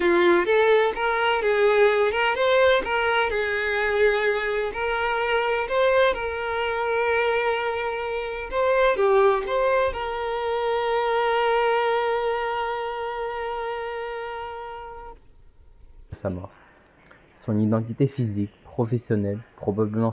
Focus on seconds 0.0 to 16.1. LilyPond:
\new Staff \with { instrumentName = "violin" } { \time 4/4 \tempo 4 = 127 f'4 a'4 ais'4 gis'4~ | gis'8 ais'8 c''4 ais'4 gis'4~ | gis'2 ais'2 | c''4 ais'2.~ |
ais'2 c''4 g'4 | c''4 ais'2.~ | ais'1~ | ais'1 | }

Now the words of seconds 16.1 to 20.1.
sa mort. Son identité physique, professionnelle, probablement